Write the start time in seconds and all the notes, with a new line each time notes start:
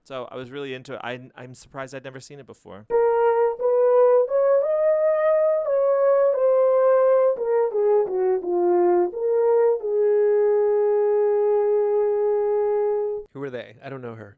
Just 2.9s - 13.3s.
2.90 A#4
3.59 B4
4.28 C#5
4.62 D#5
5.65 C#5
6.33 C5
7.37 A#4
7.71 G#4
8.06 F#4
8.42 F4
9.13 A#4
9.80 G#4